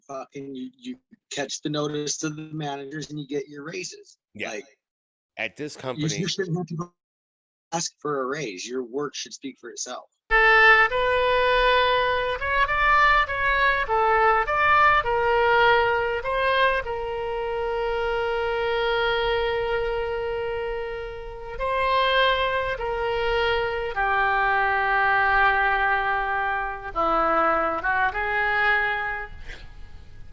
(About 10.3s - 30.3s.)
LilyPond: \new Staff \with { instrumentName = "oboe" } { \time 4/4 \tempo 4 = 101 a'4 b'2~ b'8 cis''8 | d''4 cis''4 a'4 d''4 | ais'2 c''4 ais'4~ | ais'1~ |
ais'2. c''4~ | c''4 ais'2 g'4~ | g'1 | e'4. fis'8 gis'2 | }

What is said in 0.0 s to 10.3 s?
fucking you, you catch the notice of the managers and you get your raises. Yeah. Like, At this company, you, you shouldn't have to go ask for a raise. Your work should speak for itself.